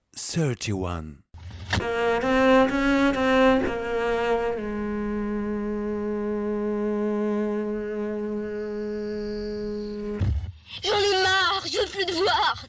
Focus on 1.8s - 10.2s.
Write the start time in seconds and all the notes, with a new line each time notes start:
1.80 A#3
2.22 C4
2.69 C#4
3.14 C4
3.66 A#3
4.57 G#3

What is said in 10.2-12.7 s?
J'en ai marre, je veux plus te voir.